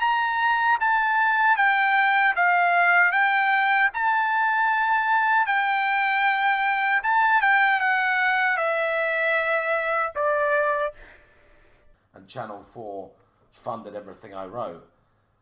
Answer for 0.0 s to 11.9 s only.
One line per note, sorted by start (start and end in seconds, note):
0.00 0.78 A#5
0.80 1.56 A5
1.56 2.34 G5
2.35 3.11 F5
3.11 3.89 G5
3.94 5.46 A5
5.46 7.02 G5
7.02 7.41 A5
7.41 7.80 G5
7.80 8.56 F#5
8.56 10.12 E5
10.15 10.93 D5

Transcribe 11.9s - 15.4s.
and Channel 4 funded everything I wrote.